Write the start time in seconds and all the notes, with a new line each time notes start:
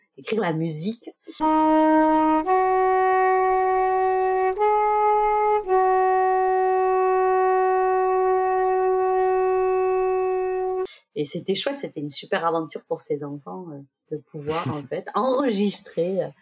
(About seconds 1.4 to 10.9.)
1.40 D#4
2.43 F#4
4.56 G#4
5.63 F#4